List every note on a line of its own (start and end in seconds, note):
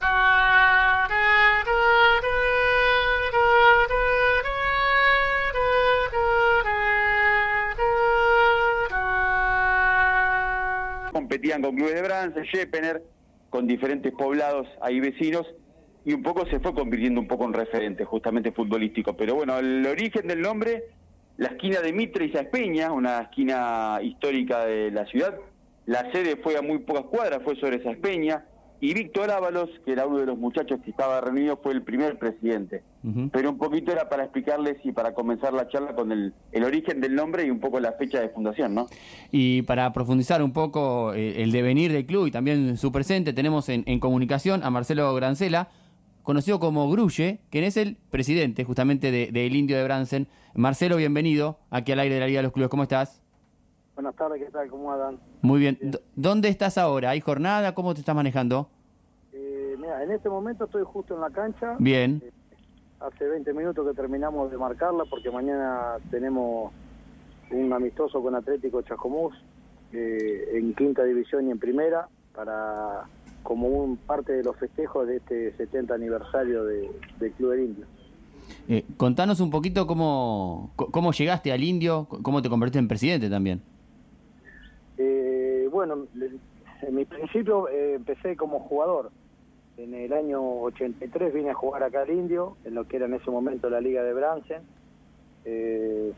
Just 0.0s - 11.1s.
0.01 1.09 F#4
1.09 1.64 G#4
1.66 2.21 A#4
2.22 3.32 B4
3.32 3.88 A#4
3.89 4.43 B4
4.43 5.53 C#5
5.53 6.09 B4
6.12 6.64 A#4
6.64 7.75 G#4
7.78 8.89 A#4
8.89 11.11 F#4